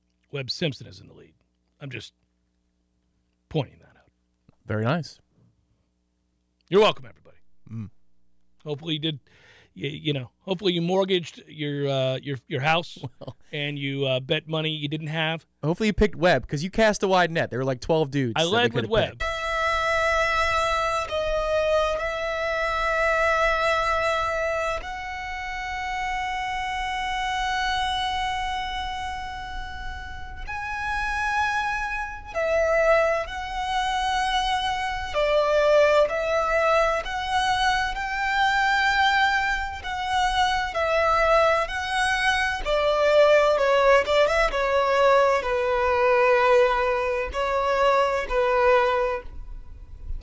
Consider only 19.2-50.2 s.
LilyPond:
\new Staff \with { instrumentName = "violin" } { \time 4/4 \tempo 4 = 64 e''2 dis''4 e''4~ | e''2 fis''2~ | fis''1 | gis''2 e''4 fis''4~ |
fis''4 d''4 e''4 fis''4 | g''2 fis''4 e''4 | fis''4 d''4 cis''8 d''16 e''16 cis''4 | b'2 cis''4 b'4 | }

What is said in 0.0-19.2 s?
Webb Simpson is in the lead. I'm just pointing that out. Very nice. You're welcome, everybody. Hopefully, you did. You, you know, hopefully you mortgaged your uh, your your house and you uh, bet money you didn't have. Hopefully you picked Webb because you cast a wide net. There were like twelve dudes. I led with Webb.